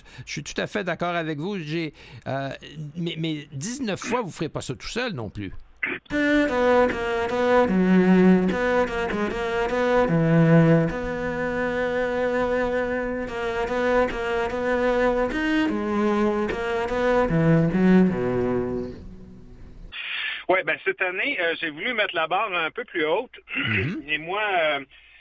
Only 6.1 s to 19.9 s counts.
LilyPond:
\new Staff \with { instrumentName = "cello" } { \time 4/4 \tempo 4 = 150 d'4 b4 ais4 b4 | fis2 b4 ais8 gis8 | ais4 b4 e2 | b1~ |
b2 ais4 b4 | ais4 b2 dis'4 | gis2 ais4 b4 | e4 fis4 b,2 | }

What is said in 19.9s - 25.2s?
Oui, ben cette année, euh, j'ai voulu mettre la barre un peu plus haute. Mm-hmm. Et moi, euh,